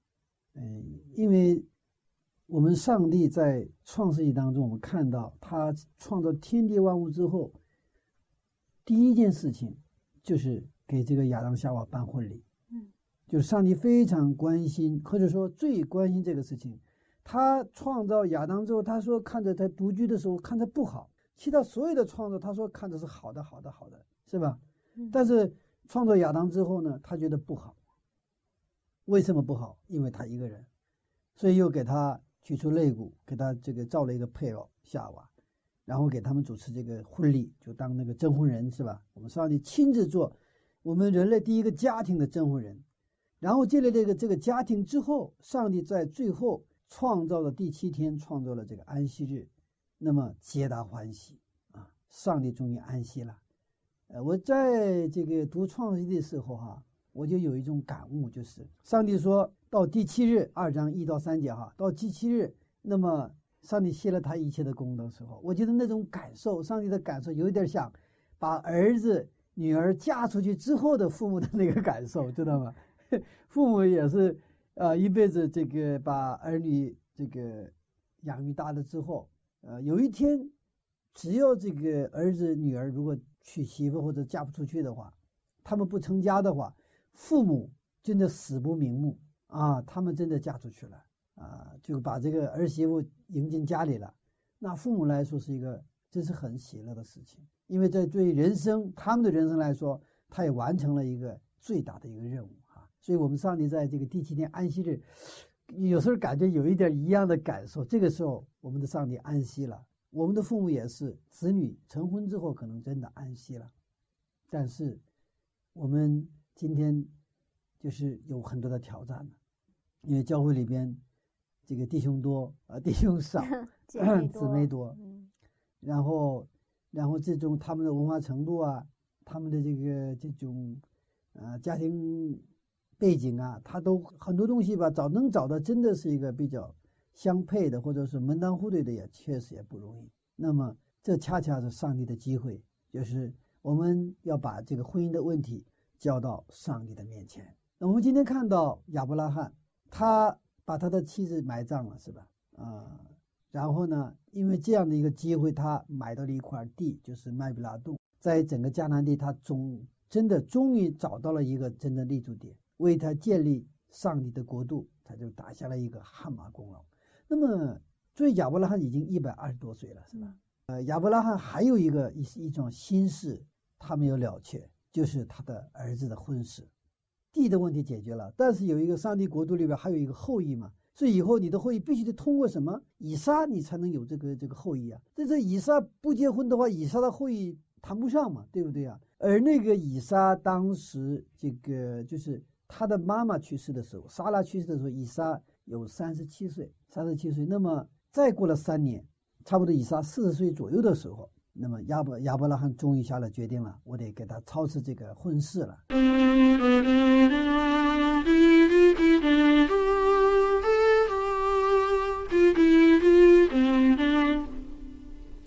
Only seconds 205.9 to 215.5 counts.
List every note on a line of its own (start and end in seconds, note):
205.90 206.58 C4
206.58 206.82 B3
206.82 207.29 C4
207.29 208.24 D4
208.25 208.69 E4
208.69 208.93 F4
208.98 209.21 E4
209.21 209.68 D4
209.68 210.63 G4
210.63 211.08 A4
211.08 212.27 G4
212.31 212.55 F4
212.55 213.00 E4
213.00 213.48 F4
213.50 213.97 C4
213.97 214.45 D4